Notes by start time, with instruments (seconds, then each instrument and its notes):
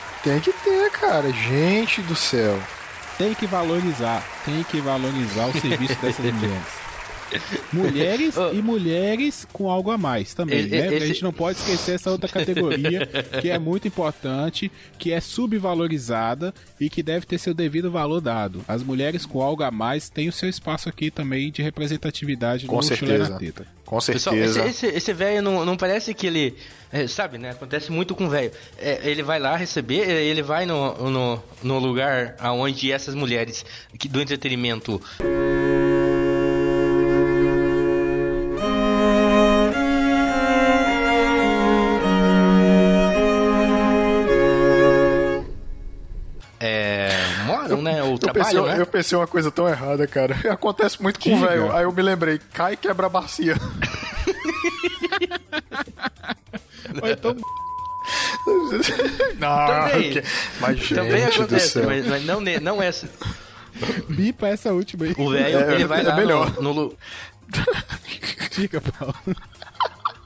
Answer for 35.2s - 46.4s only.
35.20 cello C#3, viola F4, violin G#4 C#5
38.57 cello G#3, viola C4, violin D#5
39.72 cello C#4, viola C#4, violin F5
40.29 cello C4
40.85 cello A#3, violin A#4
41.41 cello G#3
42.01 cello F#3, violin D#5
43.12 cello G#3, viola C4, violin G#4
44.26 cello C#3, viola F4, violin C#5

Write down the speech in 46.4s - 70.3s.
é, moram, né? Ou Eu pensei, trabalham, né? eu pensei uma coisa tão errada, cara. Acontece muito com velho. Aí eu me lembrei, cai e quebra a bacia. Ou então, Não, Também. que- mas Também acontece, mas, mas não, não é. bipa essa última aí. O velho, É, ele vai é lá melhor. no, no lu- Diga, Paulo.